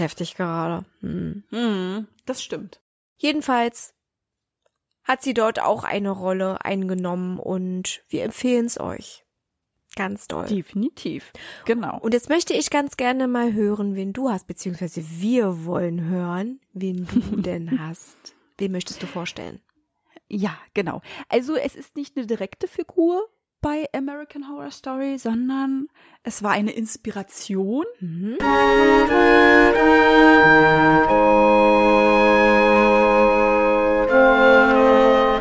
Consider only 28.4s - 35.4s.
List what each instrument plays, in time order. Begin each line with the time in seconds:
28.40 cello C#4, saxophone C#4, horn G#4, oboe A#5
28.75 saxophone D#4
29.07 cello D4, saxophone F4, horn A#4, oboe G#5
29.73 saxophone D#4, cello D#4, oboe G5
30.43 cello D#3
31.07 cello G#3, horn C5, oboe G#5
34.07 cello A3, saxophone C4, oboe F5
34.74 oboe D#5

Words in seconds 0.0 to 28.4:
heftig gerade. Hm. Hm, das stimmt. Jedenfalls hat sie dort auch eine Rolle eingenommen und wir empfehlen es euch. Ganz doll. Definitiv. Genau. Und jetzt möchte ich ganz gerne mal hören, wen du hast, beziehungsweise wir wollen hören, wen du denn hast. Wen möchtest du vorstellen? Ja, genau. Also es ist nicht eine direkte Figur bei American Horror Story, sondern es war eine Inspiration Mhm.